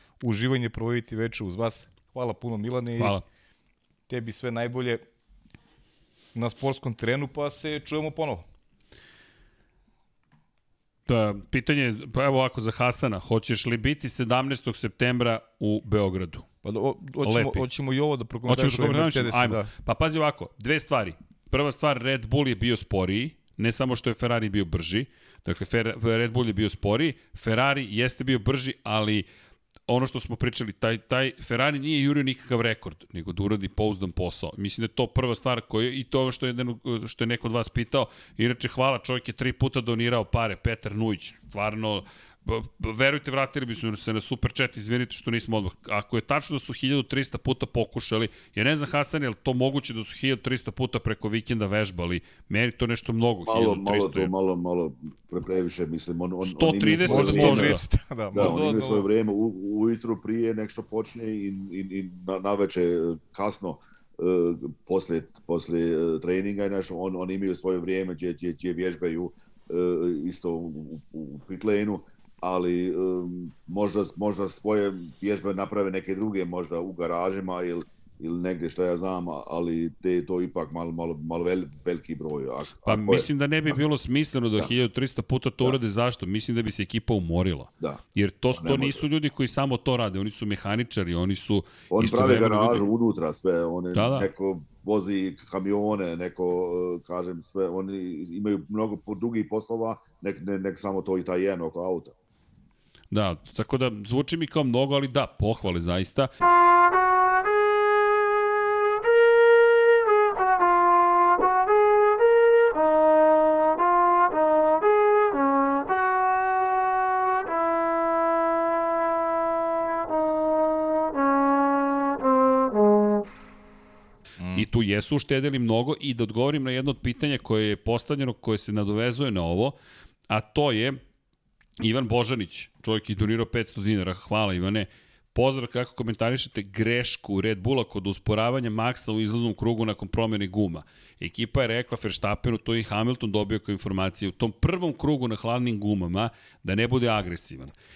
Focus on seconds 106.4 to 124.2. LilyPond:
\new Staff \with { instrumentName = "trombone" } { \time 4/4 \tempo 4 = 114 f'4 fis'4 gis'2~ | gis'4 ais'2 gis'8 fis'8 | f'4. fis'8 gis'4 ais'4 | dis'2 f'4 dis'4 |
gis'4 cis'4 fis'2~ | fis'4 e'2.~ | e'2 dis'2 | cis'2 c'4 gis4 | }